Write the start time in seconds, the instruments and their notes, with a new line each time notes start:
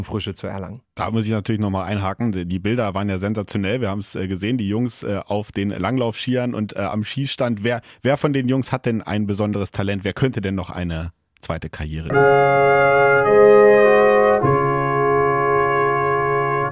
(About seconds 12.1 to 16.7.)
12.10 tuba C#3, trombone G#4, horn C#5, trumpet F5
13.24 tuba G#3, horn C5, trumpet D#5
13.84 trombone F#4
14.41 tuba C#3, trombone F4, horn G#4, trumpet C#5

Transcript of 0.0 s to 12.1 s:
Frische zu erlangen. Da muss ich natürlich nochmal einhaken. Die Bilder waren ja sensationell. Wir haben es äh, gesehen, die Jungs äh, auf den Langlaufskiern und äh, am Schießstand. Wer, wer von den Jungs hat denn ein besonderes Talent? Wer könnte denn noch eine zweite Karriere